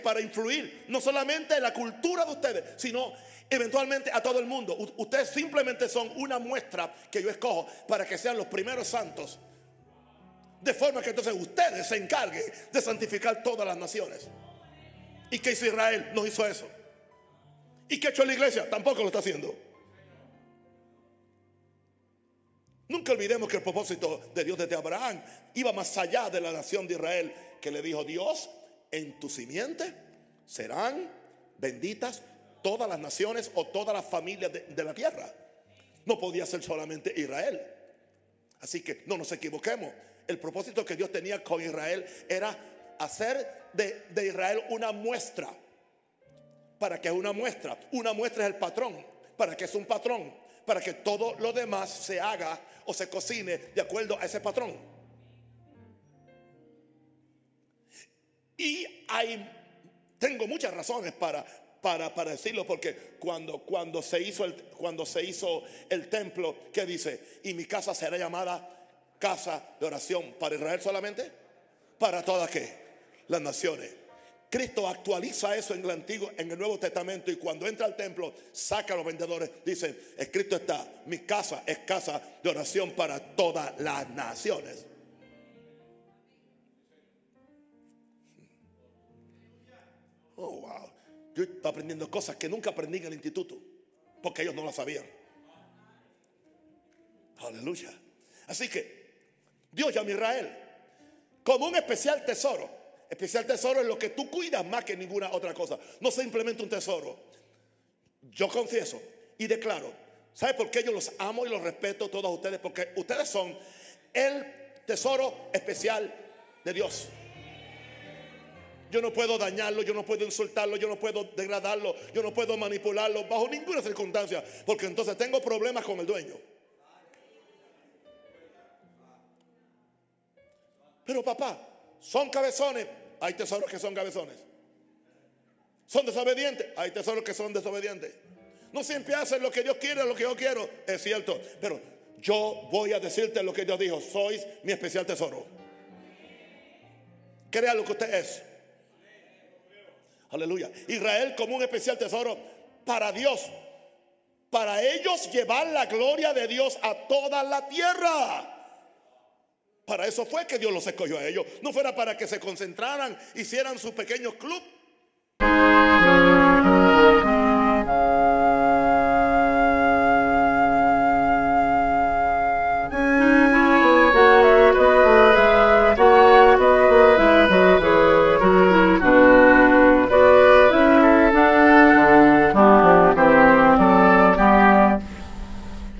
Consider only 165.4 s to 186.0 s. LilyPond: <<
  \new Staff \with { instrumentName = "flute" } { \time 4/4 \tempo 4 = 98 c''4 cis''4 dis''2 | f''1~ | f''1~ | f''16 gis''2 fis''8 e''8 dis''8.~ |
dis''16 e''4 fis''4 dis''4 e''8 dis''16~ | dis''16 cis''2 b'4.~ b'16 | d''4 e''4 fis''2 | g'4 c''4 d''2 | }
  \new Staff \with { instrumentName = "oboe" } { \time 4/4 gis'2 ais'4 gis'4~ | gis'1~ | gis'1~ | gis'4~ gis'16 cis''2 b'8.~ |
b'4~ b'16 cis''4 b'4.~ b'16~ | b'4~ b'16 ais'4 fis'4.~ fis'16 | b'4. a'2~ a'8 | d'4 g'4 a'4 g'4 | }
  \new Staff \with { instrumentName = "clarinet" } { \time 4/4 dis'4 cis'2 c'4 | cis'1~ | cis'1~ | cis'8. dis'8 e'4 fis'4.~ fis'16~ |
fis'16 gis'4 fis'2 e'8 fis'16~ | fis'16 gis'4 fis'8 e'8 d'4.~ d'16 | fis'4 e'4 d'2 | b4 c'2 b4 | }
  \new Staff \with { instrumentName = "bassoon" } { \time 4/4 gis4 f4 fis8 dis8 gis4 | cis1~ | cis1~ | cis16 cis'4. b8 ais4 b8 a16~ |
a16 gis4 ais4 b8 ais8 gis8 fis16~ | fis16 e4 fis4 b,4.~ b,16 | b4 cis'4 d'4 d4 | g8 f8 e4 fis4 g4 | }
>>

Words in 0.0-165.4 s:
Para influir no solamente en la cultura de ustedes, sino eventualmente a todo el mundo. ustedes simplemente son una muestra que yo escojo para que sean los primeros santos. De forma que entonces ustedes se encarguen de santificar todas las naciones. ¿Y qué hizo Israel? No hizo eso. ¿Y qué ha hecho la iglesia? Tampoco lo está haciendo. Nunca olvidemos que el propósito de Dios desde Abraham iba más allá de la nación de Israel, que le dijo Dios, en tu simiente serán benditas todas las naciones o todas las familias de, de la tierra. No podía ser solamente Israel. Así que no nos equivoquemos. El propósito que Dios tenía con Israel era hacer de, de Israel una muestra. ¿Para que es una muestra? Una muestra es el patrón. ¿Para que es un patrón? Para que todo lo demás se haga o se cocine de acuerdo a ese patrón. Y hay, tengo muchas razones para, para, para, decirlo, porque cuando, cuando, se hizo el, cuando se hizo el templo, ¿qué dice? Y mi casa será llamada casa de oración para Israel solamente, para todas? Las naciones. Cristo actualiza eso en el Antiguo, en el Nuevo Testamento y cuando entra al templo saca a los vendedores, dice, escrito está, mi casa es casa de oración para todas las naciones. Oh, wow. Yo estoy aprendiendo cosas que nunca aprendí en el instituto, porque ellos no las sabían. Aleluya. Así que Dios llama a Israel como un especial tesoro. Especial tesoro es lo que tú cuidas más que ninguna otra cosa. No simplemente un tesoro. Yo confieso y declaro. ¿Sabe por qué yo los amo y los respeto todos ustedes? Porque ustedes son el tesoro especial de Dios. Yo no puedo dañarlo, yo no puedo insultarlo, yo no puedo degradarlo, yo no puedo manipularlo bajo ninguna circunstancia, porque entonces tengo problemas con el dueño. Pero papá, son cabezones, hay tesoros que son cabezones. Son desobedientes, hay tesoros que son desobedientes. No siempre hacen lo que Dios quiere, lo que yo quiero, es cierto, pero yo voy a decirte lo que Dios dijo, sois mi especial tesoro. Crea lo que usted es. Aleluya. Israel como un especial tesoro para Dios. Para ellos llevar la gloria de Dios a toda la tierra. Para eso fue que Dios los escogió a ellos. No fuera para que se concentraran, hicieran su pequeño club